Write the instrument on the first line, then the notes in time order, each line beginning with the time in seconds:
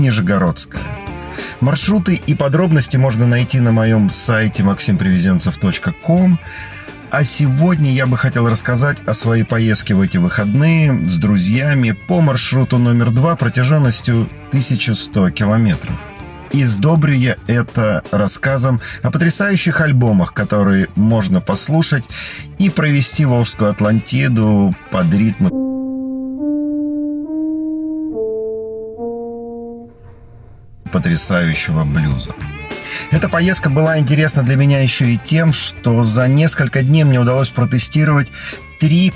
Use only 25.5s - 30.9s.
tuba
25.50 C4
26.37 D4
27.23 D#4
28.12 A3
28.97 A#3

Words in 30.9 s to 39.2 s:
потрясающего блюза. Эта поездка была интересна для меня еще и тем, что за несколько дней мне удалось протестировать три